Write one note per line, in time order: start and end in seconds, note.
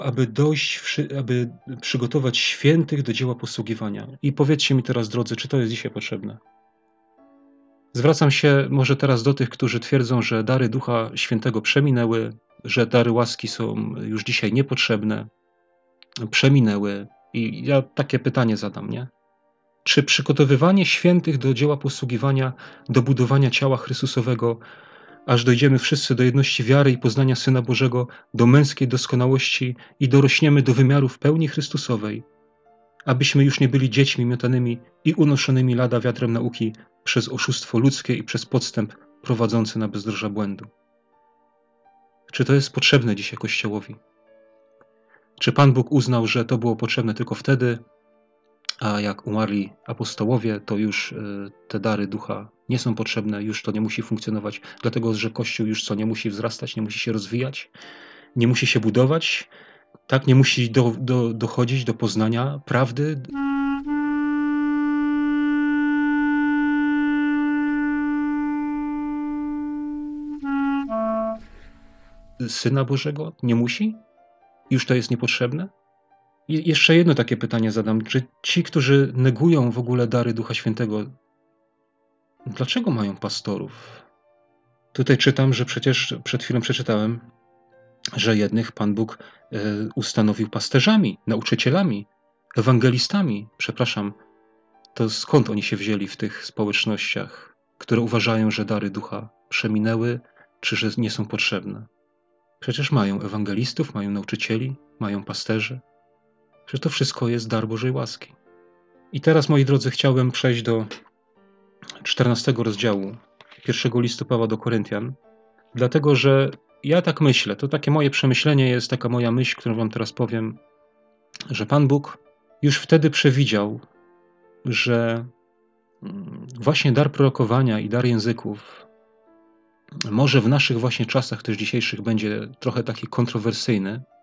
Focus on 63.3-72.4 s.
63.30 63.80 C#4
63.84 70.39 D4
70.40 70.86 C#4
70.86 71.37 A3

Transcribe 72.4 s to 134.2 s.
Syna Bożego, nie musi? Już to jest niepotrzebne? I jeszcze jedno takie pytanie zadam. Czy ci, którzy negują w ogóle dary Ducha Świętego, dlaczego mają pastorów? Tutaj czytam, że przecież przed chwilą przeczytałem, że jednych Pan Bóg e, ustanowił pasterzami, nauczycielami, ewangelistami. Przepraszam, to skąd oni się wzięli w tych społecznościach, które uważają, że dary ducha przeminęły, czy że nie są potrzebne? Przecież mają ewangelistów, mają nauczycieli, mają pasterzy. Przecież to wszystko jest dar Bożej łaski. I teraz, moi drodzy, chciałbym przejść do 14 rozdziału pierwszego listu Pawła do Koryntian, dlatego że ja tak myślę, to takie moje przemyślenie jest, taka moja myśl, którą Wam teraz powiem, że Pan Bóg już wtedy przewidział, że mm, właśnie dar prorokowania i dar języków może w naszych właśnie czasach też dzisiejszych będzie trochę taki kontrowersyjny.